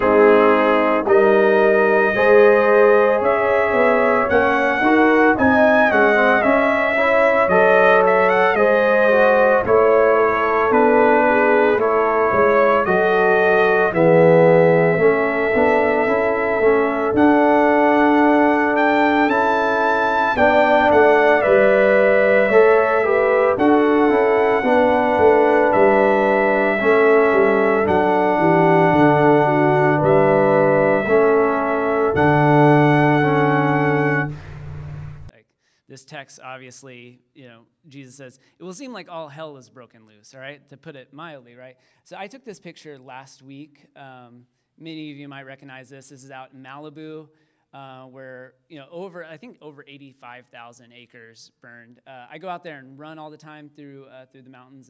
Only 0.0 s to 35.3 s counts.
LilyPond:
<<
  \new Staff \with { instrumentName = "trumpet" } { \time 4/4 \tempo 4 = 56 gis'4 dis''2 e''4 | fis''4 gis''8 fis''8 e''4 dis''8 e''16 fis''16 | dis''4 cis''4 b'4 cis''4 | dis''4 e''2. |
fis''4. g''8 a''4 g''8 fis''8 | e''2 fis''2 | e''2 fis''2 | e''2 fis''2 | }
  \new Staff \with { instrumentName = "horn" } { \time 4/4 dis'4 ais'4 c''4 cis''4~ | cis''8 ais'8 dis''4. cis''4. | c''4 cis''8 a'4 gis'8 a'8 cis''8 | a'4 gis'4 a'2~ |
a'2. d''4~ | d''4 cis''8 b'8 a'4 b'4~ | b'4 a'4. g'8 a'8 fis'8 | b'4 a'2. | }
  \new Staff \with { instrumentName = "trombone" } { \time 4/4 c'4 dis'4 gis'2 | cis'8 fis'8 dis'8 cis'16 c'16 cis'8 e'8 a'4 | gis'8 fis'8 e'4 d'4 e'4 | fis'4 b4 cis'8 d'8 e'8 cis'8 |
d'2 e'4 d'4 | b'4 a'8 g'8 fis'8 e'8 d'4~ | d'4 cis'4 d'2~ | d'4 cis'4 d'4 cis'4 | }
  \new Staff \with { instrumentName = "tuba" } { \time 4/4 gis4 g4 gis4 cis'8 b8 | ais8 dis'8 c'8 gis8 cis'4 fis4 | gis4 a4 b4 a8 gis8 | fis4 e4 a8 b8 cis'8 a8 |
d'2 cis'4 b8 a8 | g4 a4 d'8 cis'8 b8 a8 | g4 a8 g8 fis8 e8 d4 | g4 a4 d2 | }
>>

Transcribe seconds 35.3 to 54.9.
Like, this text obviously, you know, Jesus says, it will seem like all hell is broken loose, all right, to put it mildly, right? So, I took this picture last week. Um, many of you might recognize this. This is out in Malibu uh, where you know over I think over 85,000 acres burned. Uh, I go out there and run all the time through uh, through the mountains